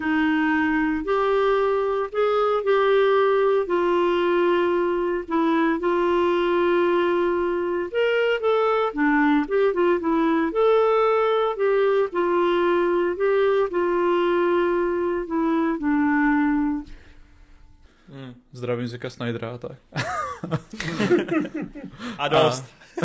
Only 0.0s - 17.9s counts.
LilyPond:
\new Staff \with { instrumentName = "clarinet" } { \time 4/4 \tempo 4 = 114 dis'2 g'2 | gis'4 g'2 f'4~ | f'2 e'4 f'4~ | f'2. ais'4 |
a'4 d'4 g'8 f'8 e'4 | a'2 g'4 f'4~ | f'4 g'4 f'2~ | f'4 e'4 d'2 | }